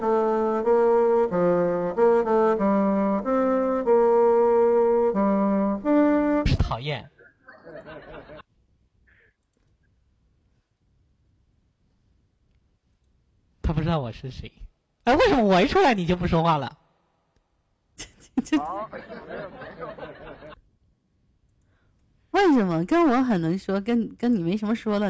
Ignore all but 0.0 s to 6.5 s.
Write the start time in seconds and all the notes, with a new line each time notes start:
0.00 A3
0.63 A#3
1.30 F3
1.96 A#3
2.23 A3
2.58 G3
3.23 C4
3.84 A#3
5.13 G3
5.83 D4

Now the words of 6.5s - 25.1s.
是讨厌。他不知道我是谁。哎，为什么我一出来你就不说话了？为什么跟我很能说，跟跟你没什么说的？